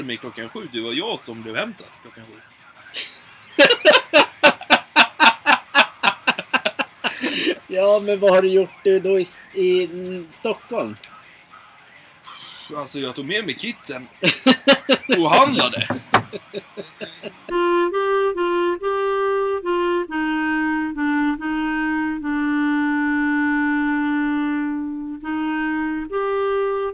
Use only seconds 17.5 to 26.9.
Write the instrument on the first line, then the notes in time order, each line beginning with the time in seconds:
clarinet
17.50 F4
17.91 G4
18.34 F4
18.80 G4
19.62 F4
20.08 D#4
20.94 D4
21.37 D#4
22.20 D4
25.20 D#4
26.09 G4